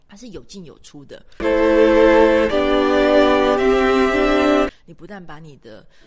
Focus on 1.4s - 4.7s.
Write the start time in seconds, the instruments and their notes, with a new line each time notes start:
1.40 cello A3, viola E4, violin A4 C5
2.49 cello B3, viola D4, violin G4 D5
3.57 cello C4, viola C4, violin E5
4.12 viola D4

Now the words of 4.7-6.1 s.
你不但把你的